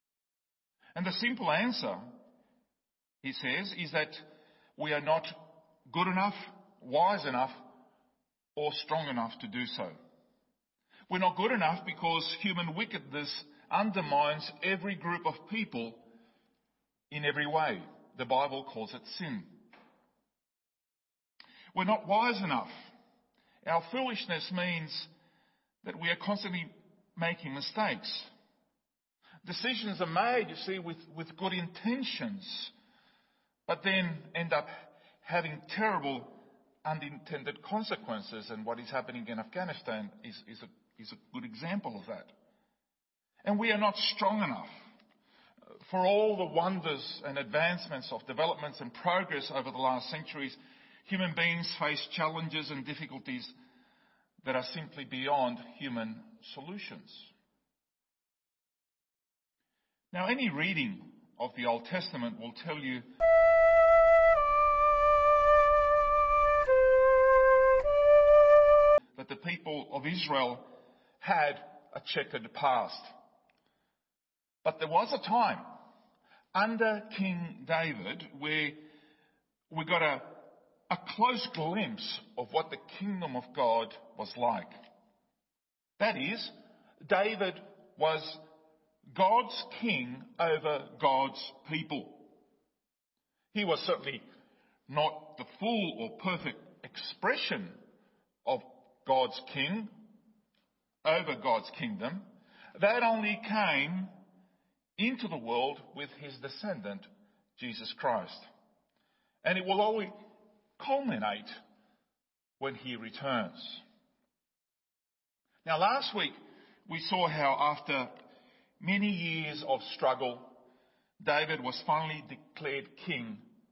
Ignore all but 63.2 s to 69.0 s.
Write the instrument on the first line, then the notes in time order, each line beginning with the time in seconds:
flute
63.20 E5
64.34 D5
66.66 C5
67.83 D5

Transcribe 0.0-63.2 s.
And the simple answer, he says, is that we are not good enough, wise enough, or strong enough to do so. We're not good enough because human wickedness undermines every group of people in every way. The Bible calls it sin. We're not wise enough. Our foolishness means that we are constantly making mistakes. Decisions are made, you see, with, with good intentions, but then end up having terrible unintended consequences. And what is happening in Afghanistan is, is a is a good example of that. And we are not strong enough for all the wonders and advancements of developments and progress over the last centuries. Human beings face challenges and difficulties that are simply beyond human solutions. Now, any reading of the Old Testament will tell you